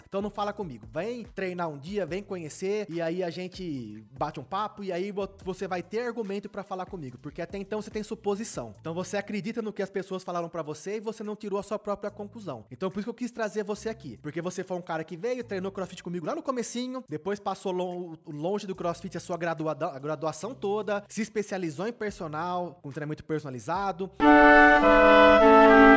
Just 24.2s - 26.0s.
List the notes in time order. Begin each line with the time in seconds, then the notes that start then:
24.20 D4 A4 F#5
24.81 G#3 B4 E5
25.39 A3 C#4 A4
25.68 G4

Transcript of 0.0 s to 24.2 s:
Então não fala comigo. Vem treinar um dia, vem conhecer, e aí a gente bate um papo, e aí você vai ter argumento para falar comigo. Porque até então você tem suposição. Então você acredita no que as pessoas falaram para você e você não tirou a sua própria conclusão. Então por isso que eu quis trazer você aqui. Porque você foi um cara que veio, treinou CrossFit comigo lá no comecinho, depois passou longe do CrossFit a sua a graduação toda, se especializou em personal, com treinamento personalizado,